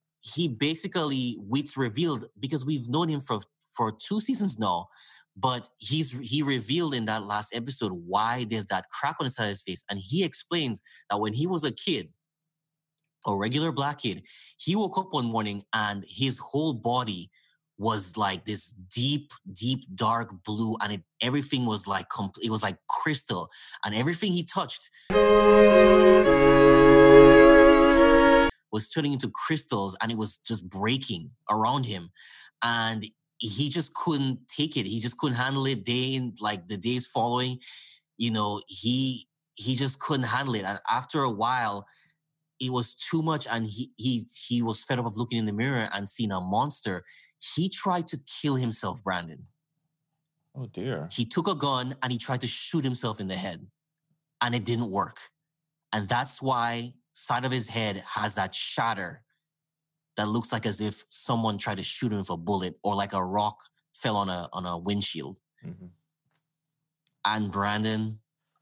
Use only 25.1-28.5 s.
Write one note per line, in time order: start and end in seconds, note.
25.10 26.24 G#3
25.10 25.67 G#4
25.10 26.24 C5
25.10 26.23 D#5
25.70 26.26 F#4
26.23 27.37 C#3
26.23 28.50 E4
26.23 27.94 G#4
26.23 28.50 C#5
27.37 28.50 C#4
27.94 28.50 A#4